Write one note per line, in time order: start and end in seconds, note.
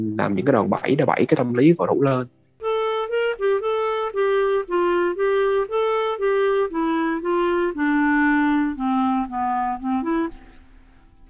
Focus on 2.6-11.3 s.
2.60 3.08 A4
3.08 3.34 A#4
3.39 3.60 G4
3.60 4.11 A4
4.13 4.64 G4
4.67 5.15 F4
5.15 5.66 G4
5.68 6.18 A4
6.18 6.69 G4
6.70 7.21 E4
7.21 7.72 F4
7.74 8.75 D4
8.75 9.27 C4
9.28 9.79 B3
9.79 10.02 C4
10.02 10.28 E4